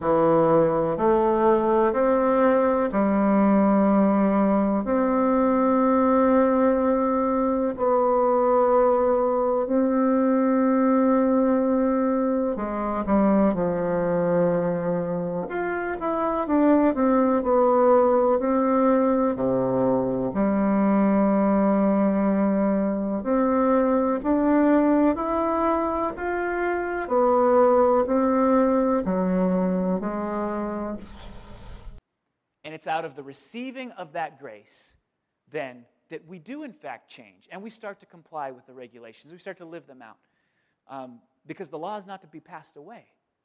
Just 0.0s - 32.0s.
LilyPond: \new Staff \with { instrumentName = "bassoon" } { \time 4/4 \tempo 4 = 62 e4 a4 c'4 g4~ | g4 c'2. | b2 c'2~ | c'4 gis8 g8 f2 |
f'8 e'8 d'8 c'8 b4 c'4 | c4 g2. | c'4 d'4 e'4 f'4 | b4 c'4 fis4 gis4 | }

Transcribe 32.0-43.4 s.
And it's out of the receiving of that grace then that we do, in fact, change and we start to comply with the regulations. We start to live them out. Um, because the law is not to be passed away,